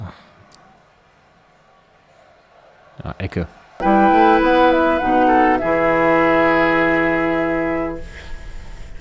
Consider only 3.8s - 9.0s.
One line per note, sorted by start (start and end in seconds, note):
3.80 4.10 G3
3.80 5.00 E4
3.80 5.27 B4
3.80 4.39 G5
4.10 4.40 A3
4.41 5.01 B3
4.41 4.71 F#5
4.71 4.98 E5
4.98 5.61 B2
4.98 5.59 D#4
4.98 5.57 F#5
5.27 5.57 A4
5.57 8.01 E3
5.57 8.00 E4
5.57 7.98 G#4
5.57 7.95 E5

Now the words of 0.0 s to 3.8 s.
Ah, ja, Ecke.